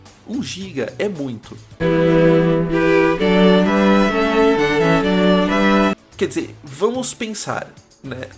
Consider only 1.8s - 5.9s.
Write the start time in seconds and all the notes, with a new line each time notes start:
1.80 E3 G3 B3 E4
2.70 E4 G4 B4
3.17 F#3 D4 A4 D5
3.65 G3 B4 E5
4.08 A3 C#4 A4
4.56 D3 D4 F#5
4.78 E3 C#4 E5
5.02 F#3 D4 D5
5.47 G3 B4 E5